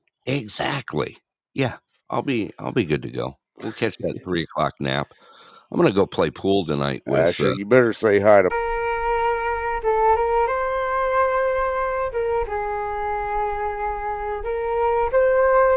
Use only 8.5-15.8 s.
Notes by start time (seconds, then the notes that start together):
8.50 A#4
9.83 A4
10.15 A#4
10.47 C5
12.12 A#4
12.47 G#4
14.44 A#4
15.11 C5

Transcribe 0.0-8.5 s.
Exactly. Yeah. I'll be, I'll be good to go. We'll catch that three o'clock nap. I'm going to go play pool tonight with, Asher, uh, you better say hi to